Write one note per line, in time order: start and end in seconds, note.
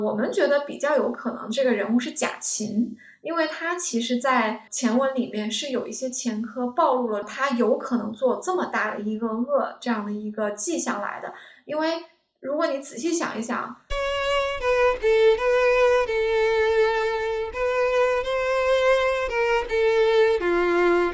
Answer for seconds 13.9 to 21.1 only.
13.90 14.60 C#5
14.60 14.96 B4
15.02 15.37 A4
15.37 16.06 B4
16.06 17.50 A4
17.53 18.23 B4
18.23 19.28 C5
19.28 19.64 A#4
19.69 20.40 A4
20.40 21.13 F4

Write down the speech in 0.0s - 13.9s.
我们觉得比较有可能这个人物是贾琴。因为他其实，在前文里面是有一些前科暴露了他有可能做这么大的一个恶这样的一个迹象来的。因为如果你仔细想一想，